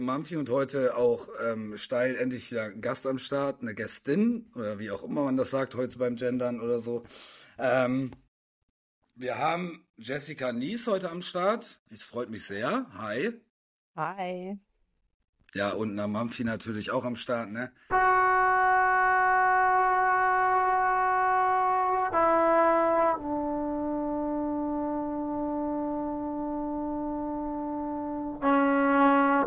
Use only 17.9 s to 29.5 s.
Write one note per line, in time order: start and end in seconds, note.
17.91 22.12 F#4
22.12 23.16 E4
23.16 28.41 D4
28.41 29.46 C#4